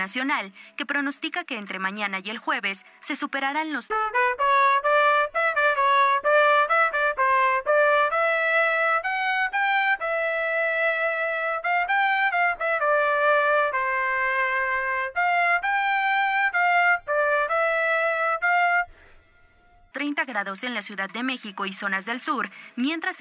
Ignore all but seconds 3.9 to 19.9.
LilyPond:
\new Staff \with { instrumentName = "trumpet" } { \time 4/4 \tempo 4 = 128 a'8 b'8 cis''4 d''4 e''8 d''8 | cis''4 d''4 e''8 d''8 c''4 | d''4 e''2 fis''4 | g''4 e''2.~ |
e''8 f''8 g''4 f''8 e''8 d''4~ | d''4 c''2. | f''4 g''2 f''4 | d''4 e''2 f''4 | }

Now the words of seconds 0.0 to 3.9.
Nacional, que pronostica que entre mañana y el jueves se superarán los